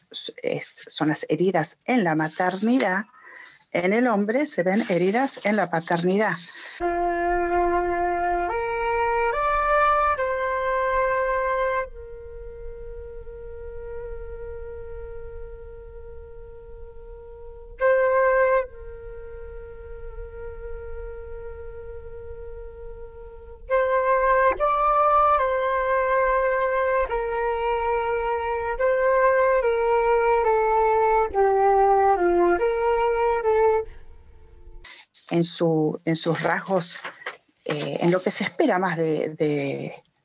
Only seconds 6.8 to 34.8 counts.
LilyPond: \new Staff \with { instrumentName = "flute" } { \time 4/4 \tempo 4 = 71 f'2 ais'4 d''4 | c''2 ais'2~ | ais'1~ | ais'4 c''4 ais'2~ |
ais'1 | c''4 d''4 c''2 | ais'2 c''4 ais'4 | a'4 g'4 f'8 ais'4 a'8 | }